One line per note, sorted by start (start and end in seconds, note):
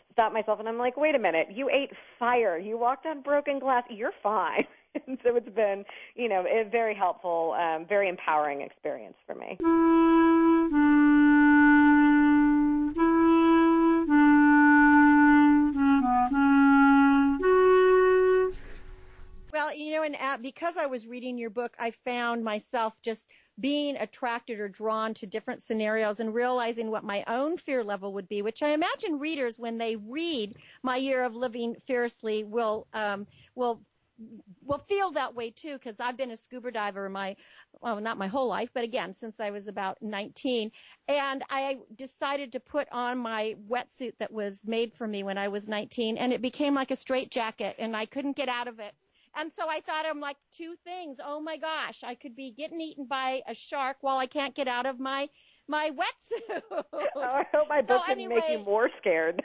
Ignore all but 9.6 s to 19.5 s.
9.60 10.69 E4
10.69 12.91 D4
12.95 14.06 E4
14.06 15.73 D4
15.73 16.00 C#4
16.00 16.28 B3
16.30 17.39 C#4
17.39 18.50 F#4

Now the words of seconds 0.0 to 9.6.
stop myself and I'm like, wait a minute, you ate fire. You walked on broken glass. You're fine. and so it's been, you know, a very helpful, um, very empowering experience for me.